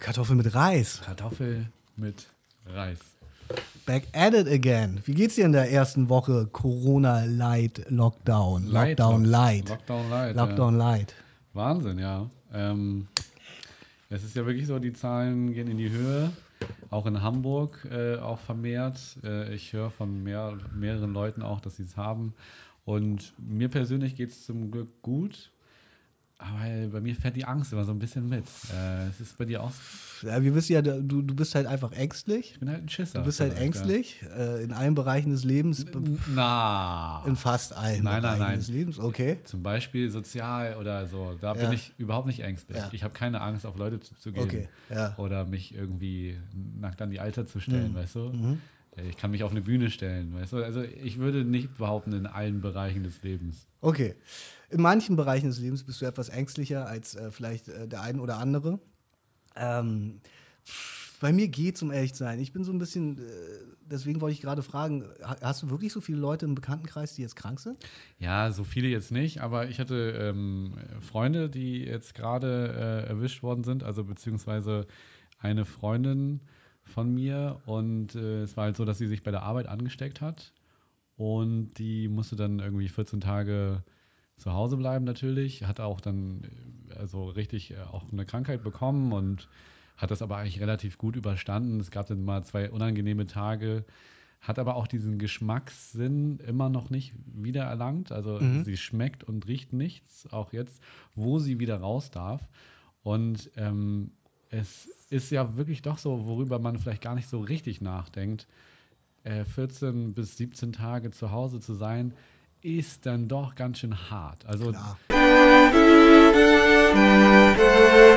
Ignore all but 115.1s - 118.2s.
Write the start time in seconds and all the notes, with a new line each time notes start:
115.10 B3 D4 B4 G5
115.71 C#4 E4 A4 E5
116.32 D4 F#5
116.93 G3 B4 G5
117.55 A3 A4 C5 F#5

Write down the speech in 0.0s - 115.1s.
Kartoffel mit Reis. Kartoffel mit Reis. Back at it again. Wie geht's dir in der ersten Woche Corona Light Lockdown? Light, Lockdown Lock- Light. Lockdown Light. Lockdown Light. Ja. Wahnsinn, ja. Ähm, es ist ja wirklich so, die Zahlen gehen in die Höhe. Auch in Hamburg äh, auch vermehrt. Äh, ich höre von mehr, mehreren Leuten auch, dass sie es haben. Und mir persönlich geht es zum Glück gut. Aber bei mir fährt die Angst immer so ein bisschen mit. Äh, es ist bei dir auch. so? Ja, wir wissen ja, du, du bist halt einfach ängstlich. Ich bin halt ein Schisser. Du bist halt ängstlich äh, in allen Bereichen des Lebens. Na. In fast allen Nein, nein, Bereichen nein. des Lebens. Okay. Zum Beispiel sozial oder so. Da Ja. bin ich überhaupt nicht ängstlich. Ja. Ich habe keine Angst, auf Leute zu, zu gehen. Okay. Oder mich irgendwie nackt an die Alter zu stellen, weißt du? Mhm. Ich kann mich auf eine Bühne stellen, weißt du? Also ich würde nicht behaupten, in allen Bereichen des Lebens. Okay. In manchen Bereichen des Lebens bist du etwas ängstlicher als äh, vielleicht äh, der ein oder andere. Ähm, bei mir geht's, um ehrlich zu sein. Ich bin so ein bisschen, äh, deswegen wollte ich gerade fragen, ha- hast du wirklich so viele Leute im Bekanntenkreis, die jetzt krank sind? Ja, so viele jetzt nicht, aber ich hatte ähm, Freunde, die jetzt gerade äh, erwischt worden sind, also beziehungsweise eine Freundin von mir und äh, es war halt so, dass sie sich bei der Arbeit angesteckt hat und die musste dann irgendwie 14 Tage zu Hause bleiben natürlich, hat auch dann also richtig äh, auch eine Krankheit bekommen und hat das aber eigentlich relativ gut überstanden. Es gab dann mal zwei unangenehme Tage, hat aber auch diesen Geschmackssinn immer noch nicht wiedererlangt. Also sie schmeckt und riecht nichts, auch jetzt, wo sie wieder raus darf. Und ähm, es ist ja wirklich doch so, worüber man vielleicht gar nicht so richtig nachdenkt. Äh, 14 bis 17 Tage zu Hause zu sein, ist dann doch ganz schön hart. Also Klar.